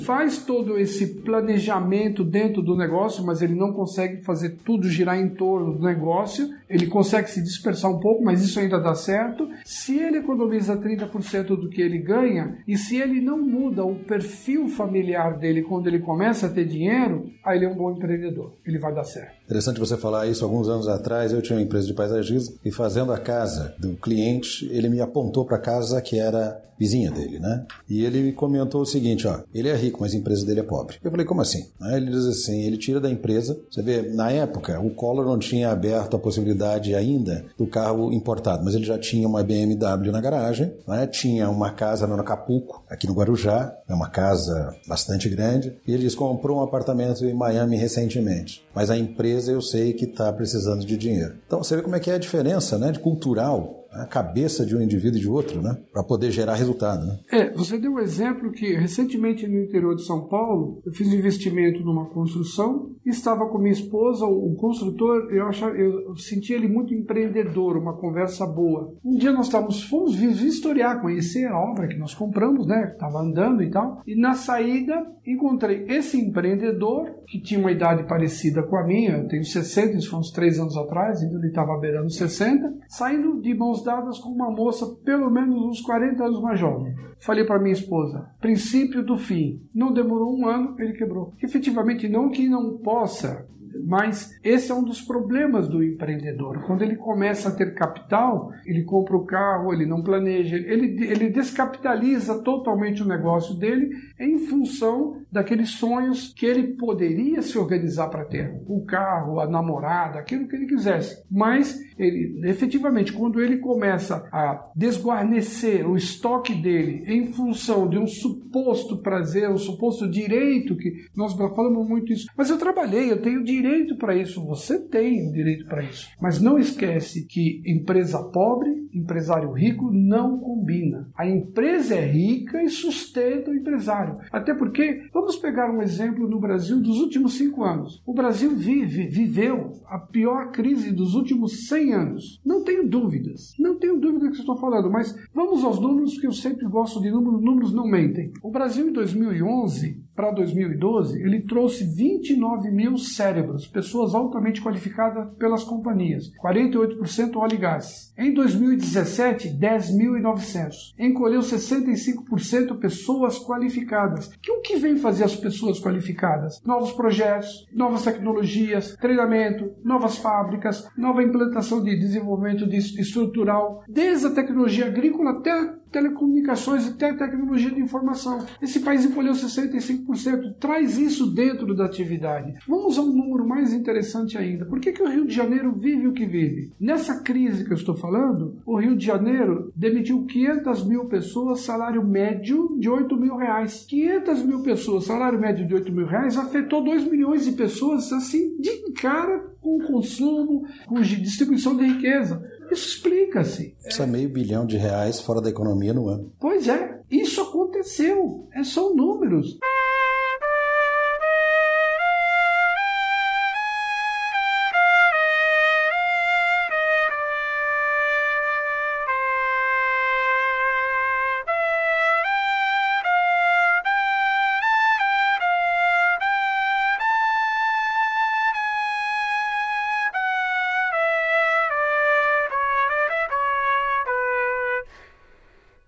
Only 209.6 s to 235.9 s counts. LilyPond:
\new Staff \with { instrumentName = "trumpet" } { \time 4/4 \tempo 4 = 76 c''4 d''4 dis''4 f''4 | g''4 gis''4 g''8 f''8 dis''4 | f''4 dis''8 d''2~ d''8 | c''2. e''4 |
g''4 f''4 g''4 a''8 g''8 | f''4 g''4 a''2 | gis''2 fis''4 e''4 | d''4 cis''8 d''16 e''16 cis''4 b'4 | }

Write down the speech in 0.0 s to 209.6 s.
faz todo esse planejamento dentro do negócio, mas ele não consegue fazer tudo girar em torno do negócio, ele consegue se dispersar um pouco, mas isso ainda dá certo. Se ele economiza 30% do que ele ganha e se ele não muda o perfil familiar dele quando ele começa a ter dinheiro, aí ele é um bom empreendedor ele vai dar certo. Interessante você falar isso. Alguns anos atrás eu tinha uma empresa de paisagismo e fazendo a casa do cliente, ele me apontou para a casa que era vizinha dele, né? E ele me comentou o seguinte, ó, ele é rico, mas a empresa dele é pobre. Eu falei, como assim? Aí ele diz assim, ele tira da empresa, você vê, na época o Collor não tinha aberto a possibilidade ainda do carro importado, mas ele já tinha uma BMW na garagem, né? tinha uma casa no Acapulco, aqui no Guarujá, é uma casa bastante grande, e ele comprou um apartamento em Miami recentemente, mas a empresa eu sei que está precisando de dinheiro. Então você vê como é que é a diferença, né, de cultural a cabeça de um indivíduo e de outro, né? Para poder gerar resultado, né? É, você deu um exemplo que recentemente no interior de São Paulo, eu fiz um investimento numa construção, estava com minha esposa, o construtor, eu, achava, eu senti ele muito empreendedor, uma conversa boa. Um dia nós estávamos, fomos vistoriar, conhecer a obra que nós compramos, né? Estava andando e tal, e na saída encontrei esse empreendedor que tinha uma idade parecida com a minha, eu tenho 60, isso foi uns 3 anos atrás, então ele estava beirando 60, saindo de mãos dadas com uma moça pelo menos uns 40 anos mais jovem. Falei para minha esposa, princípio do fim. Não demorou um ano, ele quebrou. Efetivamente, não que não possa mas esse é um dos problemas do empreendedor. Quando ele começa a ter capital, ele compra o carro, ele não planeja, ele, ele descapitaliza totalmente o negócio dele em função daqueles sonhos que ele poderia se organizar para ter. O carro, a namorada, aquilo que ele quisesse. Mas ele, efetivamente, quando ele começa a desguarnecer o estoque dele em função de um suposto prazer, um suposto direito, que nós falamos muito isso. Mas eu trabalhei, eu tenho direito direito para isso, você tem direito para isso. Mas não esquece que empresa pobre, empresário rico não combina. A empresa é rica e sustenta o empresário. Até porque, vamos pegar um exemplo no Brasil dos últimos cinco anos. O Brasil vive, viveu a pior crise dos últimos 100 anos. Não tenho dúvidas. Não tenho dúvida que estou falando, mas vamos aos números, que eu sempre gosto de números. Números não mentem. O Brasil em 2011 para 2012, ele trouxe 29 mil cérebros, pessoas altamente qualificadas pelas companhias, 48% óleo e gás. Em 2017, 10.900. Encolheu 65% pessoas qualificadas. Que o que vem fazer as pessoas qualificadas? Novos projetos, novas tecnologias, treinamento, novas fábricas, nova implantação de desenvolvimento de estrutural, desde a tecnologia agrícola até telecomunicações e tecnologia de informação. Esse país encolheu 65%. Traz isso dentro da atividade. Vamos a um número mais interessante ainda. Por que, que o Rio de Janeiro vive o que vive? Nessa crise que eu estou falando, o Rio de Janeiro demitiu 500 mil pessoas, salário médio de 8 mil reais. 500 mil pessoas, salário médio de 8 mil reais, afetou 2 milhões de pessoas assim de cara com consumo, com distribuição de riqueza. Isso explica-se. Isso é meio bilhão de reais fora da economia no ano. Pois é. Isso aconteceu. É, são números.